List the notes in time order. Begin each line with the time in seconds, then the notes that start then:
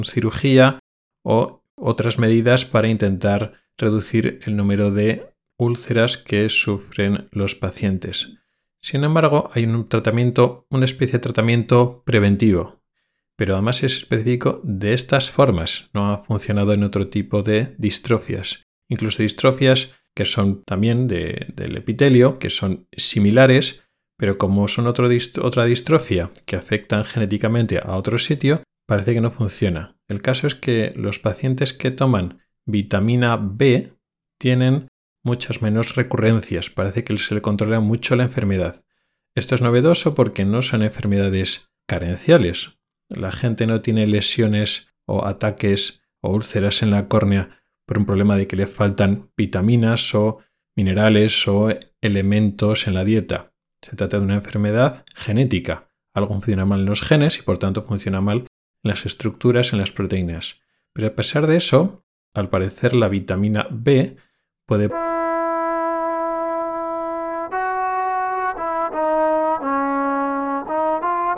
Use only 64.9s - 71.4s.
64.90 E4
67.51 F#4
68.57 E4
68.92 D#4
69.60 C#4
70.68 D#4
71.01 F4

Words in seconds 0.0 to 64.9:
cirugía o otras medidas para intentar reducir el número de úlceras que sufren los pacientes. Sin embargo, hay un tratamiento, una especie de tratamiento preventivo, pero además es específico de estas formas. No ha funcionado en otro tipo de distrofias, incluso distrofias que son también del epitelio, que son similares, pero como son otra distrofia que afectan genéticamente a otro sitio, parece que no funciona. El caso es que los pacientes que toman vitamina B tienen muchas menos recurrencias, parece que se le controla mucho la enfermedad. Esto es novedoso porque no son enfermedades carenciales. La gente no tiene lesiones o ataques o úlceras en la córnea por un problema de que le faltan vitaminas o minerales o elementos en la dieta. Se trata de una enfermedad genética. Algo funciona mal en los genes y por tanto funciona mal en las estructuras, en las proteínas. Pero a pesar de eso, al parecer la vitamina B puede